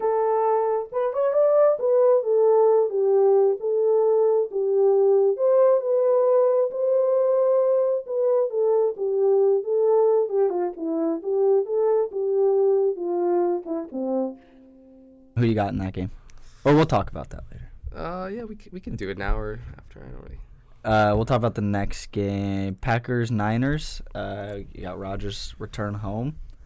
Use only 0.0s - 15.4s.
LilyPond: \new Staff \with { instrumentName = "horn" } { \time 4/4 \tempo 4 = 134 a'2 b'8 cis''8 d''4 | b'4 a'4. g'4. | a'2 g'2 | c''4 b'2 c''4~ |
c''2 b'4 a'4 | g'4. a'4. g'8 f'8 | e'4 g'4 a'4 g'4~ | g'4 f'4. e'8 c'4 | }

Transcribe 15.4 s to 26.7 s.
Who you got in that game? Or we'll talk about that later. Uh, yeah, we can, we can do it now or after. I don't really. Uh, we'll talk about the next game. Packers Niners. Uh, you got Rodgers return home.